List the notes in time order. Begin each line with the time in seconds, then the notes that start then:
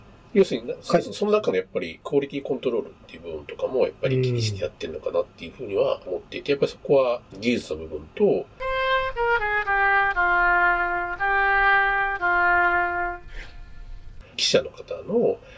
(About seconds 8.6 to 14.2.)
8.60 C5
9.15 A#4
9.39 G#4
9.65 G4
10.14 F4
11.18 G4
12.19 F4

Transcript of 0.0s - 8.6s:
要するにはい。その中のやっぱりクオリティコントロールっていう部分とかもやっぱり気にしてやってるのかなっていうふうには思っていて、やっぱりそこは技術の部分と